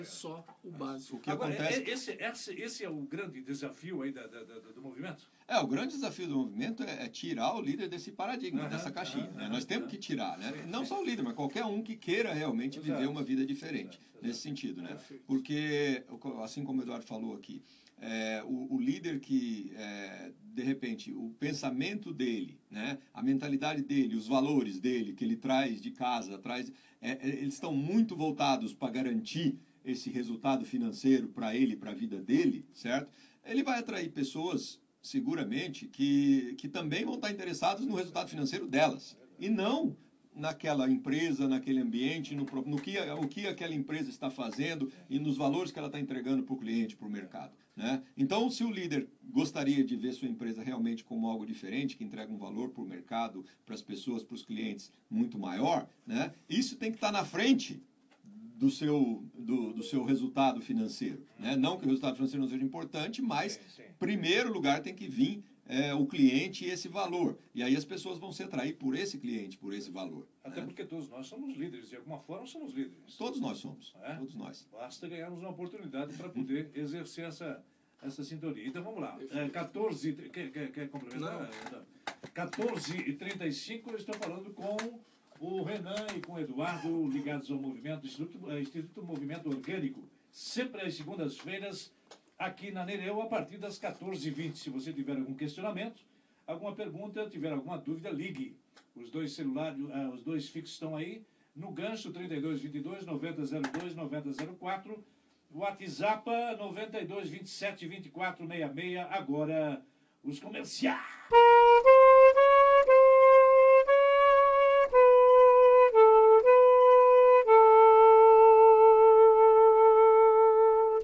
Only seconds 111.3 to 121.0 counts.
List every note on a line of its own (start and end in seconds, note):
111.31 111.82 A#4
111.83 112.33 C5
112.33 112.85 C#5
112.86 113.85 C5
113.85 114.87 C#5
114.92 115.91 B4
115.91 116.42 A4
116.42 117.44 B4
117.44 121.03 A4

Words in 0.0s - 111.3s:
só o básico. O que Agora, acontece... é- esse, esse, esse é o grande desafio aí da, da- da- do movimento? É, o grande desafio do movimento é, é tirar o líder desse paradigma, Aham, dessa caixinha. aham, né? aham, Nós temos que tirar, né? Sim, Não sim. só o líder, mas qualquer um que queira realmente Exato. viver uma vida diferente, Exato, nesse sentido, né? Perfeito. Porque, assim como o Eduardo falou aqui, é, o, o líder que, é, de repente, o pensamento dele, né? a mentalidade dele, os valores dele, que ele traz de casa, traz, é, é, eles estão muito voltados para garantir esse resultado financeiro para ele, para a vida dele, certo? Ele vai atrair pessoas, seguramente, que, que também vão estar interessadas no resultado financeiro delas. E não naquela empresa, naquele ambiente, no, no que, o que aquela empresa está fazendo e nos valores que ela está entregando para o cliente, para o mercado. Né? Então, se o líder gostaria de ver sua empresa realmente como algo diferente, que entrega um valor para o mercado, para as pessoas, para os clientes muito maior, né? isso tem que estar na frente do seu, do, do seu resultado financeiro. Né? Não que o resultado financeiro não seja importante, mas, primeiro lugar, tem que vir é, o cliente e esse valor. E aí as pessoas vão se atrair por esse cliente, por esse valor. Até né? porque todos nós somos líderes, de alguma forma somos líderes. Todos nós somos. É? Todos nós. Basta ganharmos uma oportunidade para poder exercer essa, essa sintonia. Então vamos lá. É, 14. Quer, quer, quer complementar? Não. 14 e 35 eu estou falando com o Renan e com o Eduardo, ligados ao movimento Instituto, eh, Instituto Movimento Orgânico, sempre às segundas-feiras, aqui na Nereu, a partir das 14h20. Se você tiver algum questionamento, alguma pergunta, tiver alguma dúvida, ligue. Os dois celulares, ah, os dois fixos estão aí, no gancho 3222 9002 9004, WhatsApp 92 27 24 66. Agora, os comerciais.